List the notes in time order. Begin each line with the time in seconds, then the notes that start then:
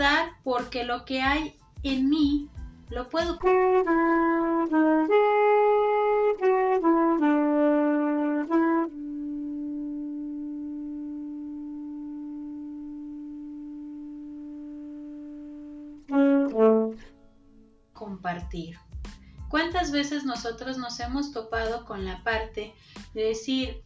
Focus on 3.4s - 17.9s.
3.42 F#4
3.83 E4
4.69 D#4
5.08 G#4
6.38 F#4
6.80 E4
7.19 D4
8.47 E4
8.85 D4
16.08 C#4
16.51 A3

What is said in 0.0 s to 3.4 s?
dar porque lo que hay en mí lo puedo